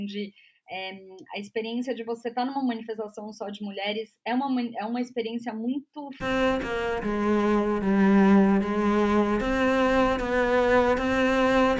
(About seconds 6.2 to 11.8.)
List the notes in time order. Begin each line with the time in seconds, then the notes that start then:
6.20 C4
6.62 A#3
7.03 G#3
7.81 G3
8.61 G#3
9.40 C4
10.19 B3
10.97 C4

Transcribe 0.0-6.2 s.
de é, a experiência de você estar numa manifestação só de mulheres é uma, é uma experiência muito